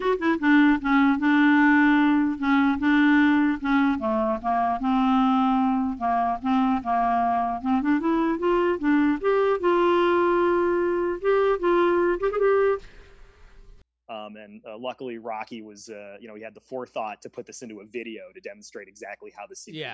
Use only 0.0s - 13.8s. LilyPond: \new Staff \with { instrumentName = "clarinet" } { \time 4/4 \tempo 4 = 150 fis'8 e'8 d'4 cis'4 d'4~ | d'2 cis'4 d'4~ | d'4 cis'4 a4 ais4 | c'2. ais4 |
c'4 ais2 c'8 d'8 | e'4 f'4 d'4 g'4 | f'1 | g'4 f'4. g'16 gis'16 g'4 | }